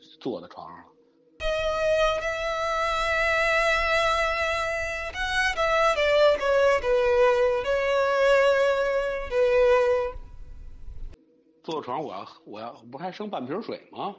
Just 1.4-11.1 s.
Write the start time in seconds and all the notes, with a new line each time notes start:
1.40 D#5
2.21 E5
5.14 F#5
5.56 E5
5.95 D5
6.39 C#5
6.82 B4
7.64 C#5
9.29 B4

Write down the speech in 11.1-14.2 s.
坐床，我要我要不还剩半瓶水吗？